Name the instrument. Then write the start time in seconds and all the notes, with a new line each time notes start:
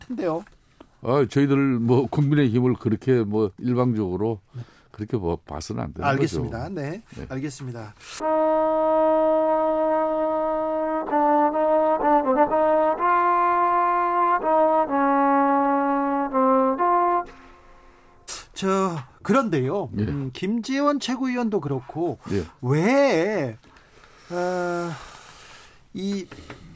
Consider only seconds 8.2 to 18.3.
trombone
8.20 D#4
11.10 D4
11.52 D#4
12.01 D4
12.24 C4
12.35 D4
12.49 D#4
12.98 F4
14.41 D#4
14.87 C#4
16.30 C4
16.78 F4